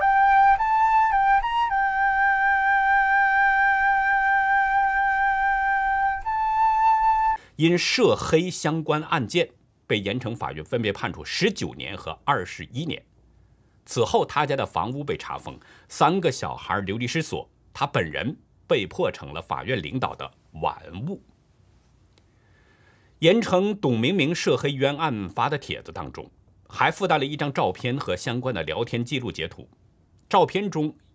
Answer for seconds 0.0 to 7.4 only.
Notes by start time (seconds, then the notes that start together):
0.00 G5
0.58 A5
1.12 G5
1.42 A#5
1.70 G5
6.24 A5